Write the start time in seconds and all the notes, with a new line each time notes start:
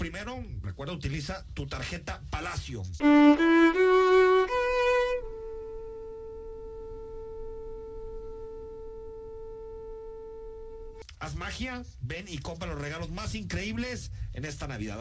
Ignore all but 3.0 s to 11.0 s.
3.00 D4
3.38 E4
3.75 F#4
4.48 B4
5.20 A4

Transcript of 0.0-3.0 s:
Primero, recuerda, utiliza tu tarjeta Palacio.